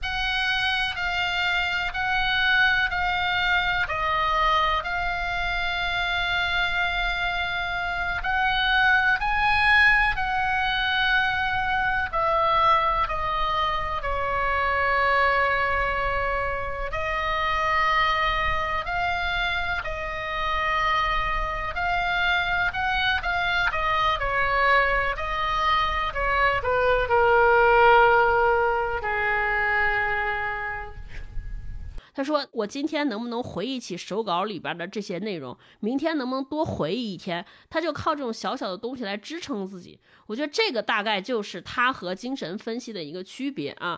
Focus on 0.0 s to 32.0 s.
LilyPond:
\new Staff \with { instrumentName = "oboe" } { \time 4/4 \tempo 4 = 62 fis''4 f''4 fis''4 f''4 | dis''4 f''2.~ | f''8 fis''4 gis''4 fis''4.~ | fis''8 e''4 dis''4 cis''4.~ |
cis''4. dis''2 f''8~ | f''8 dis''2 f''4 fis''8 | f''8 dis''8 cis''4 dis''4 cis''8 b'8 | ais'2 gis'2 | }